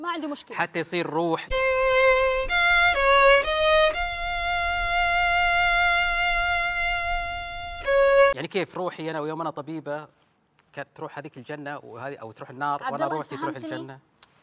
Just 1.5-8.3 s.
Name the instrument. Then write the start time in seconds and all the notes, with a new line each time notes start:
violin
1.50 C5
2.49 F5
2.94 C#5
3.44 D#5
3.93 F5
7.85 C#5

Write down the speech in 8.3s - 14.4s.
يعني كيف؟ روحي أنا ويوم أنا طبيبة كانت تروح هذيك الجنة وهذه أو تروح النار الله، روحتي تروح؟ الجنة.